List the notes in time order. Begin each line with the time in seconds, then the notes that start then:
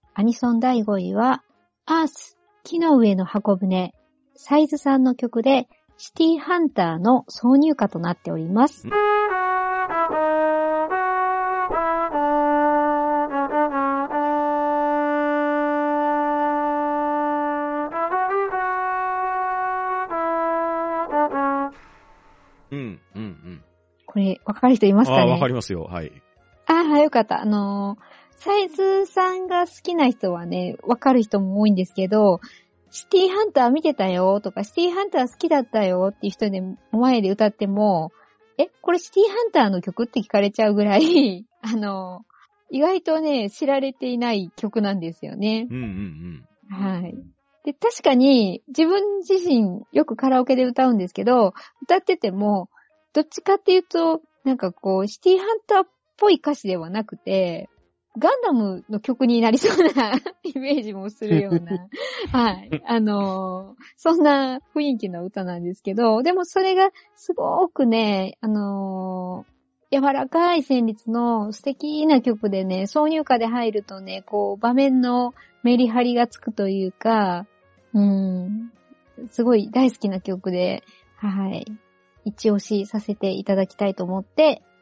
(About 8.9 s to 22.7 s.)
8.90 G#4
9.29 F#4
9.90 E4
10.12 D#4
10.90 F#4
11.71 E4
12.11 D4
13.29 C#4
13.50 D4
13.69 C#4
14.11 D4
17.91 E4
18.11 F#4
18.29 G4
18.51 F#4
20.09 E4
21.10 D4
21.31 C#4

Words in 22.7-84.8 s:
うん、うん、うん。これ、わかる人いますかね？わかりますよ。はい。ああ、よかった。あのーサイズさんが好きな人はね、わかる人も多いんですけど、シティハンター見てたよとか、シティハンター好きだったよっていう人で前で歌っても、え、これシティハンターの曲って聞かれちゃうぐらい、 あのー意外とね、知られていない曲なんですよね。うん、うん、はい。で、確かに自分自身よくカラオケで歌うんですけど、歌ってても、どっちかっていうと、なんかこう、シティハンターっぽい歌詞ではなくて、ガンダムの曲になりそうなイメージもするような、はい。あのーそんな雰囲気の歌なんですけど、でもそれがすごくね、あのー柔らかい旋律の素敵な曲でね、挿入歌で入るとね、こう、場面のメリハリがつくというか、うん、すごい大好きな曲で、はい。一押しさせていただきたいと思って、